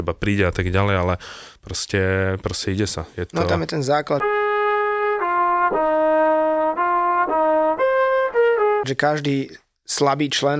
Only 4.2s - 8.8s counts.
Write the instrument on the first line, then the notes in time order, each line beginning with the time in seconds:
trombone
4.20 G#4
5.20 F4
5.73 D#4
6.76 F4
7.29 D#4
7.77 C5
8.33 A#4
8.58 G#4